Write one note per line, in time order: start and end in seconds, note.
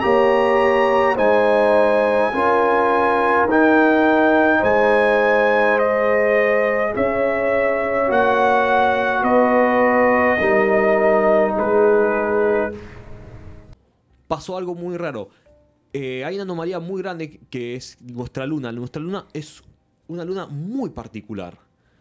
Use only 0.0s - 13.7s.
0.00 1.18 A#3
0.00 1.16 G4
0.00 1.15 C#5
0.00 1.15 A#5
1.15 2.33 G#3
1.15 2.32 D#4
1.15 2.30 C5
1.15 3.48 G#5
2.32 3.44 C#4
2.32 3.48 F4
2.32 4.59 A#4
3.44 4.59 D#4
3.50 5.80 D#4
3.50 4.63 G5
4.59 6.93 G#3
4.59 6.90 C5
4.59 5.78 G#5
5.78 8.07 G#4
5.78 6.94 D#5
6.94 8.09 C#4
6.94 9.22 C#5
6.94 8.11 E5
8.07 9.22 A#3
8.07 10.37 F#4
8.07 9.24 F#5
9.22 10.38 B3
9.22 10.38 B4
9.22 11.54 D#5
10.39 11.55 G3
10.39 12.71 D#4
10.39 11.54 A#4
11.55 12.74 G#3
11.55 12.70 G#4
11.55 12.74 B4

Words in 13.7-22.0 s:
pasó algo muy raro. Eh, hay una anomalía muy grande que es nuestra luna. Nuestra luna es una luna muy particular.